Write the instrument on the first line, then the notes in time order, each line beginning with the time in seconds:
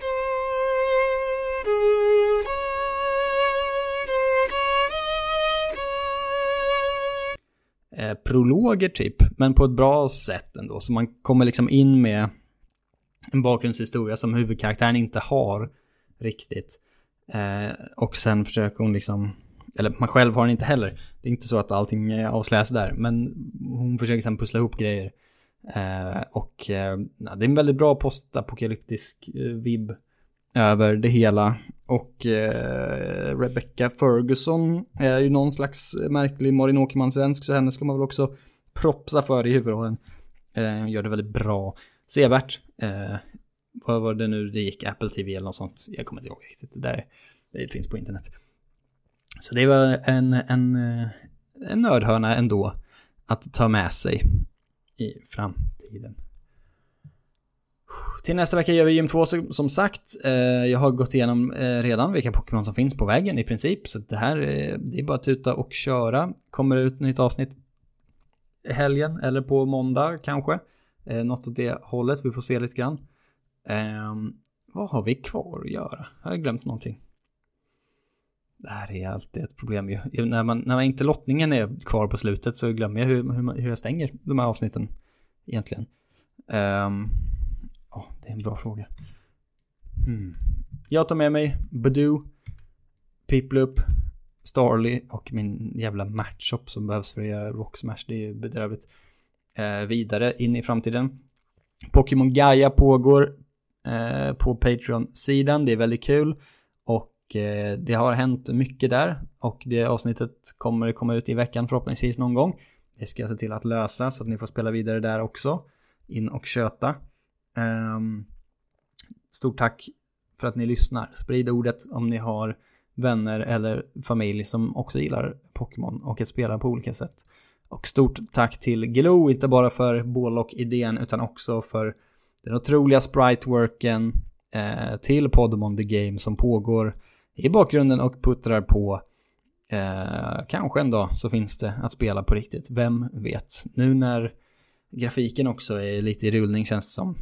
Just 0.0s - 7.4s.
violin
0.00 C5
1.64 G#4
2.45 C#5
4.07 C5
4.50 C#5
4.89 D#5
5.75 C#5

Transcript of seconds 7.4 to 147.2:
eh, prologer typ, men på ett bra sätt ändå. Så man kommer liksom in med en bakgrundshistoria som huvudkaraktären inte har riktigt. Eh, och sen försöker hon liksom, eller man själv har den inte heller. Det är inte så att allting avslöjas där, men hon försöker sen pussla ihop grejer. Eh, och eh, det är en väldigt bra postapokalyptisk eh, vibb över det hela. Och eh, Rebecca Ferguson är ju någon slags märklig Marin Åkerman-svensk, så henne ska man väl också propsa för i huvudrollen. Eh, gör det väldigt bra. Sevärt. Eh, vad var det nu det gick? Apple TV eller något sånt? Jag kommer inte ihåg riktigt. Det, där, det finns på internet. Så det var en, en, eh, en nördhörna ändå att ta med sig i framtiden. Till nästa vecka gör vi gym 2 som sagt. Eh, jag har gått igenom eh, redan vilka Pokémon som finns på vägen i princip. Så det här eh, det är bara att tuta och köra. Kommer det ut nytt avsnitt helgen eller på måndag kanske. Eh, något åt det hållet, vi får se lite grann. Eh, vad har vi kvar att göra? Jag har glömt någonting. Det här är alltid ett problem. När, man, när man inte lottningen är kvar på slutet så glömmer jag hur, hur, hur jag stänger de här avsnitten egentligen. Um, Oh, det är en bra fråga. Hmm. Jag tar med mig Badoo, Piplup, Starly och min jävla matchup som behövs för att göra Rock Smash. Det är ju bedrövligt. Eh, vidare in i framtiden. Pokémon Gaia pågår eh, på Patreon-sidan. Det är väldigt kul. Och eh, det har hänt mycket där. Och det avsnittet kommer komma ut i veckan förhoppningsvis någon gång. Det ska jag se till att lösa så att ni får spela vidare där också. In och köta. Ehm, stort tack för att ni lyssnar. Sprid ordet om ni har vänner eller familj som också gillar Pokémon och att spela på olika sätt. Och stort tack till Glow, inte bara för Bålock-idén utan också för den otroliga spriteworken eh, till Podmon The Game som pågår i bakgrunden och puttrar på. Eh, kanske en dag så finns det att spela på riktigt, vem vet. Nu när grafiken också är lite i rullning känns det som.